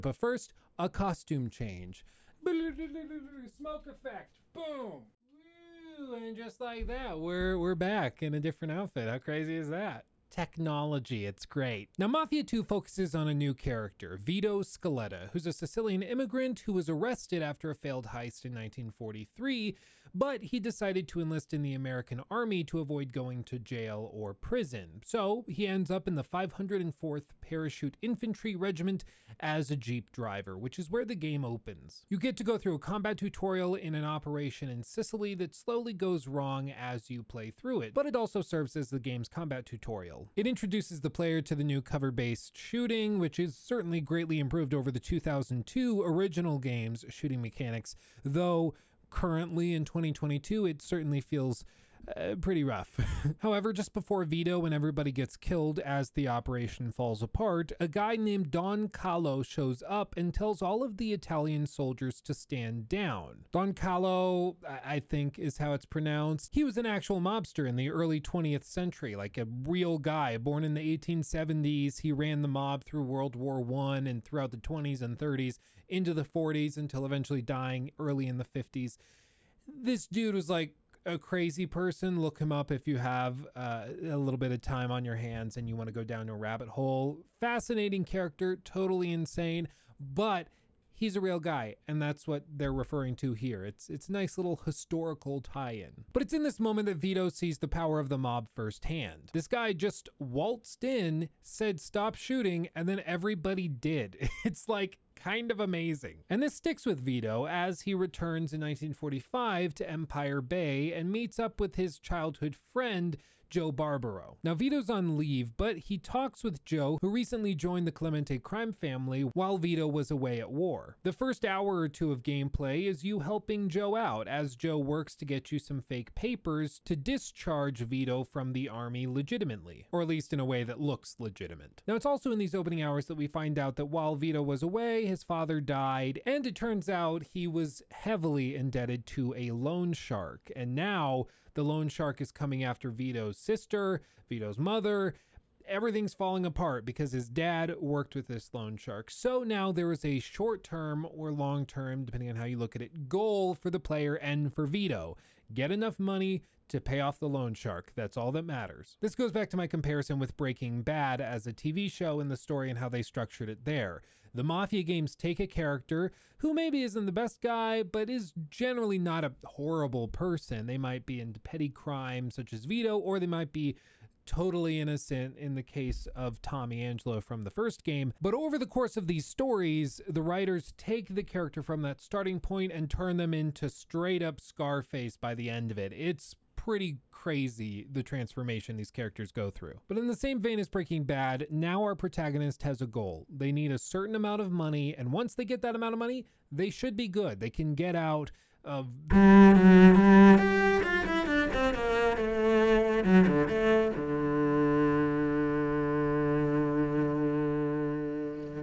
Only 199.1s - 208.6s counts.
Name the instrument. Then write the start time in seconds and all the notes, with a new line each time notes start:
cello
199.12 G3
199.55 F#3
199.95 G3
200.37 G4
200.83 F4
201.05 E4
201.26 D4
201.53 C4
201.74 A#3
202.17 A3
203.04 F#3
203.27 D3
203.47 A3
203.96 D3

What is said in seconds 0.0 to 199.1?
But first, a costume change. Smoke effect. Boom. And just like that, we're we're back in a different outfit. How crazy is that? Technology, it's great. Now, Mafia 2 focuses on a new character, Vito Scaletta, who's a Sicilian immigrant who was arrested after a failed heist in 1943, but he decided to enlist in the American Army to avoid going to jail or prison. So he ends up in the 504th Parachute Infantry Regiment as a Jeep driver, which is where the game opens. You get to go through a combat tutorial in an operation in Sicily that slowly goes wrong as you play through it, but it also serves as the game's combat tutorial. It introduces the player to the new cover-based shooting, which is certainly greatly improved over the 2002 original game's shooting mechanics, though currently in 2022 it certainly feels uh, pretty rough. However, just before Vito, when everybody gets killed as the operation falls apart, a guy named Don Callo shows up and tells all of the Italian soldiers to stand down. Don Callo, I I think is how it's pronounced. He was an actual mobster in the early 20th century, like a real guy born in the 1870s. He ran the mob through World War One and throughout the 20s and 30s into the 40s until eventually dying early in the 50s. This dude was like a crazy person, look him up if you have uh, a little bit of time on your hands and you want to go down a rabbit hole. Fascinating character, totally insane, but he's a real guy, and that's what they're referring to here. It's it's a nice little historical tie-in. But it's in this moment that Vito sees the power of the mob firsthand. This guy just waltzed in, said stop shooting, and then everybody did. It's like kind of amazing. And this sticks with Vito as he returns in 1945 to Empire Bay and meets up with his childhood friend, Joe Barbaro. Now, Vito's on leave, but he talks with Joe, who recently joined the Clemente crime family while Vito was away at war. The first hour or two of gameplay is you helping Joe out as Joe works to get you some fake papers to discharge Vito from the army legitimately, or at least in a way that looks legitimate. Now, it's also in these opening hours that we find out that while Vito was away, his father died, and it turns out he was heavily indebted to a loan shark. And now the loan shark is coming after Vito's sister, Vito's mother. Everything's falling apart because his dad worked with this loan shark. So now there is a short term or long term, depending on how you look at it, goal for the player and for Vito. Get enough money to pay off the loan shark. That's all that matters. This goes back to my comparison with Breaking Bad as a TV show and the story and how they structured it there. The Mafia games take a character who maybe isn't the best guy, but is generally not a horrible person. They might be into petty crime, such as Vito, or they might be totally innocent in the case of Tommy Angelo from the first game. But over the course of these stories, the writers take the character from that starting point and turn them into straight up Scarface by the end of it. It's pretty crazy the transformation these characters go through. But in the same vein as Breaking Bad, now our protagonist has a goal. They need a certain amount of money, and once they get that amount of money, they should be good. They can get out of